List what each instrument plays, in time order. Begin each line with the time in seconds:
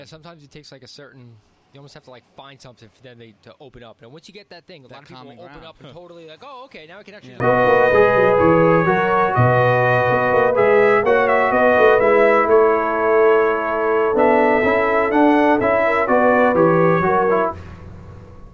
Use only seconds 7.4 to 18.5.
7.40 tuba B3, trombone F#4, horn B4, trumpet D#5
7.66 tuba A#3
7.91 tuba G#3, trombone G#4
8.15 tuba F#3
8.38 tuba E3, trumpet C#5
8.85 tuba F#3, trombone F#4, horn A#4
9.34 tuba B2, horn B4, trumpet D#5
10.10 tuba B3
10.32 tuba A#3
10.55 tuba G#3, trombone G#4, trumpet E5
11.03 tuba A#3, trombone F#4, horn C#5, trumpet F#5
11.27 trumpet E5
11.51 tuba B3, horn B4, trumpet D#5
11.77 tuba A3
11.99 tuba G#3, trombone E4, trumpet E5
12.45 tuba A3, horn A4, trumpet C#5
14.14 tuba B3, trombone D4, trumpet E5
14.63 tuba C#4, trombone E4
15.10 tuba D4, trombone D4, trumpet F#5
15.60 tuba C#4, trombone E4, trumpet E5
15.86 horn A#4
16.07 tuba B3, trombone F#4, horn B4, trumpet D5
16.54 tuba E3, trombone G4, trumpet C#5
16.99 tuba F#3, trombone F#4, horn A#4
17.30 trombone E4